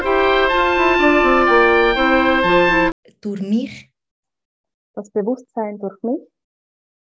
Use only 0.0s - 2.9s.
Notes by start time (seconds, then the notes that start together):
0.00 E4 G4 C5 G5
0.48 F4 A5
0.76 E4
0.98 D4 D5
1.22 C4
1.46 A#3 G5
1.94 C4 E4 C5
2.42 F3 F4 A5
2.68 E4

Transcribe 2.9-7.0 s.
durch mich, das Bewusstsein durch mich,